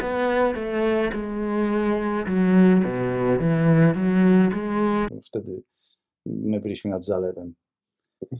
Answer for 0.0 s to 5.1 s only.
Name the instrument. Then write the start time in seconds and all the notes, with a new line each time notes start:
cello
0.00 B3
0.55 A3
1.12 G#3
2.26 F#3
2.84 B2
3.39 E3
3.94 F#3
4.53 G#3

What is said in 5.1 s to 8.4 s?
wtedy my byliśmy nad zalewem.